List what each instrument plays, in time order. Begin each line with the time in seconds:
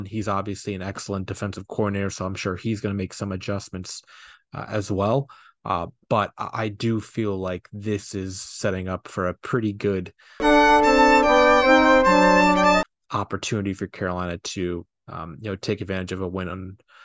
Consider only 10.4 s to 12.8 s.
10.40 bassoon D4, saxophone D4, flute A4, violin F#5
10.83 bassoon C4, violin A5
11.22 bassoon B3, flute D5, violin G5
11.62 bassoon C4, saxophone D#4, flute C5
12.05 bassoon F#3, saxophone D4, violin A5
12.45 flute D5
12.55 violin G5
12.63 violin A5
12.73 flute D#5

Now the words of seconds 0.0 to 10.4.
He's obviously an excellent defensive coordinator, so I'm sure he's going to make some adjustments uh, as well. Uh, but I do feel like this is setting up for a pretty good